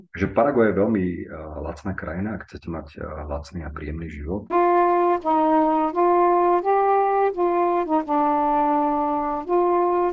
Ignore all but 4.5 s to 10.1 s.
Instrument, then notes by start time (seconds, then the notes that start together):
saxophone
4.50 F4
5.22 D#4
5.92 F4
6.61 G4
7.32 F4
7.85 D#4
8.04 D4
9.44 F4